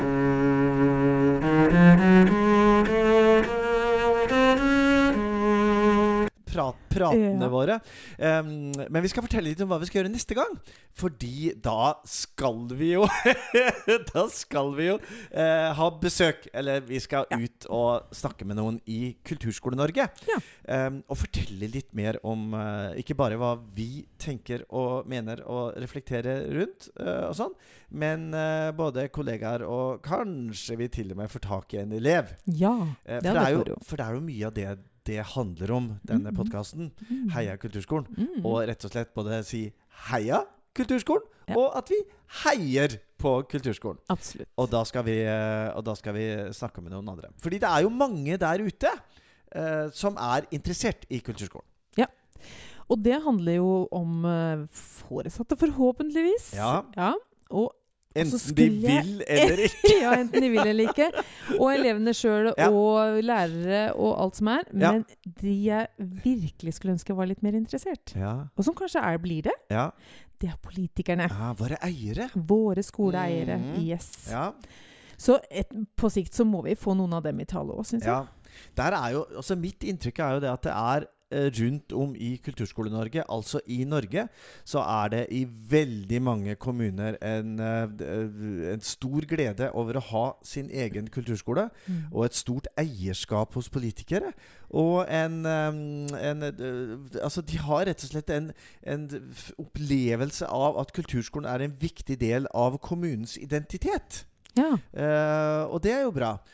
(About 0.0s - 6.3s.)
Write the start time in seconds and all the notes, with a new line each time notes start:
0.00 C#3
1.41 D#3
1.71 F3
1.98 F#3
2.28 G#3
2.86 A3
3.44 A#3
4.29 C4
4.57 C#4
5.13 G#3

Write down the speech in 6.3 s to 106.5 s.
prat, pratene våre. Eh, men vi skal fortelle litt om hva vi skal gjøre neste gang. Fordi da skal vi jo Da skal vi jo eh, ha besøk. Eller vi skal ut og snakke med noen i Kulturskole-Norge. Ja. Um, og fortelle litt mer om uh, ikke bare hva vi tenker og mener og reflekterer rundt, uh, og sånn, men uh, både kollegaer og kanskje vi til og med får tak i en elev. Ja, det for, det er jo, for det er jo mye av det det handler om, denne Mhm. podkasten. Mm. Heia Kulturskolen. Mm. Og rett og slett både si heia Kulturskolen, Ja. og at vi heier på Kulturskolen. Absolutt. Og da, skal vi, og da skal vi snakke med noen andre. Fordi det er jo mange der ute som er interessert i kulturskolen. Ja. Og det handler jo om eh, foresatte, forhåpentligvis. Ja. ja. Og Enten de vil eller ikke. ja, enten de vil eller ikke. Og elevene sjøl Ja. og lærere og alt som er. Ja. Men de jeg virkelig skulle ønske var litt mer interessert, Ja, og som kanskje er blir det, ja. det er politikerne. ja våre eiere. Våre skoleeiere. Mm. Yes. Ja. Så et, på sikt så må vi få noen av dem i tale òg, syns jeg. Der er jo, altså Mitt inntrykk er jo det at det er eh, rundt om i Kulturskole-Norge, altså i Norge, så er det i veldig mange kommuner en, eh, eh, en stor glede over å ha sin egen kulturskole. Mm. Og et stort eierskap hos politikere. Og en, um, en Altså, de har rett og slett en, en opplevelse av at kulturskolen er en viktig del av kommunens identitet. Ja. Uh, og det er jo bra.